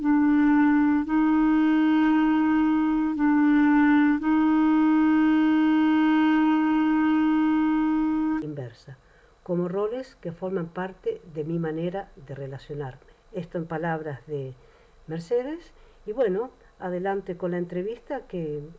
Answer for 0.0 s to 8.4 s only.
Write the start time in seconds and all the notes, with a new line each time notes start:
0.00 D4
1.05 D#4
3.15 D4
4.19 D#4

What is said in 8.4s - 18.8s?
inversa. como roles que forman parte de mi manera de relacionarme. Esto en palabras de Mercedes. Y bueno, adelante con la entrevista que